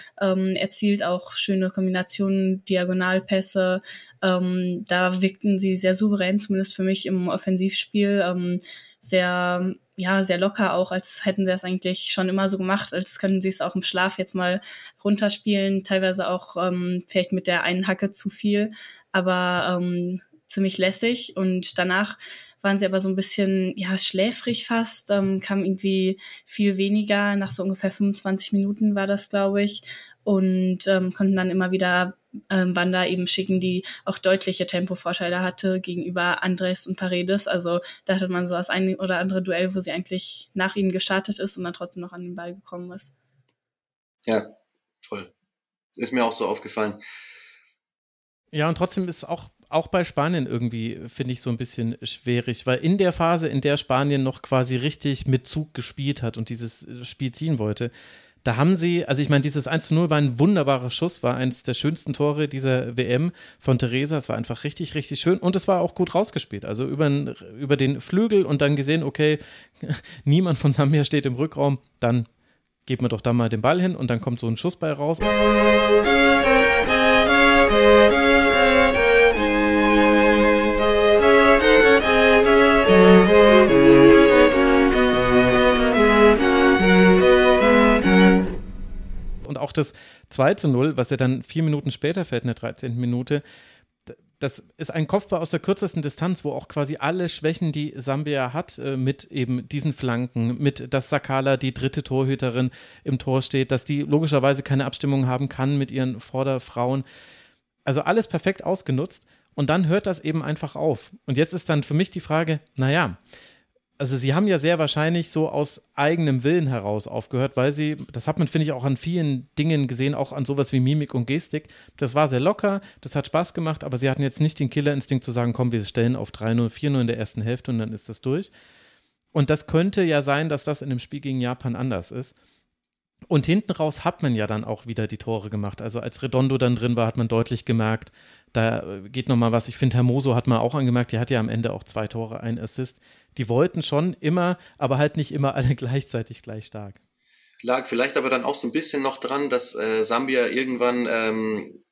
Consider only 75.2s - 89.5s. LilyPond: <<
  \new Staff \with { instrumentName = "violin" } { \time 4/4 \tempo 4 = 145 dis''2 f''4 g''4 | gis''4 f''4 dis''4 f''4~ | f''4 g''4 gis''2~ | gis''4. dis''4 e''4 fis''8~ |
fis''8 gis''4 e''4 dis''4.~ | dis''8 cis''2. dis''8~ | dis''2 e''4 fis''4~ | fis''4 dis''4 e''4 fis''4 | }
  \new Staff \with { instrumentName = "violin" } { \time 4/4 c''2 cis''2 | dis''4 cis''4 c''4 cis''4~ | cis''2 c''2~ | c''2~ c''8 cis''4 c''8 |
cis''8 dis''4 cis''2 c''8~ | c''8 gis'2 fis'4.~ | fis'2 gis'4 fis'4 | ais'4 b'2 ais'4 | }
  \new Staff \with { instrumentName = "viola" } { \time 4/4 gis'2. ais'4 | gis'1~ | gis'4 ais'4 dis'2~ | dis'4. gis'2 a'8~ |
a'8 gis'2 a'4 gis'8 | fis'8 e'4. dis'8 cis'4 b8~ | b2. cis'4 | fis'2 b4 cis'4 | }
  \new Staff \with { instrumentName = "cello" } { \time 4/4 gis2 cis'4 c'8 ais8 | c'4 cis'4 gis4 cis'4 | c'4 ais4 gis2~ | gis2~ gis8 cis'4 dis'8 |
cis'8 c'4 cis'4 fis4 gis8~ | gis8 cis4 cis'8 b8 ais4 b8 | b,4 b8 ais8 gis4 ais4 | fis4 b4 gis4 fis4 | }
>>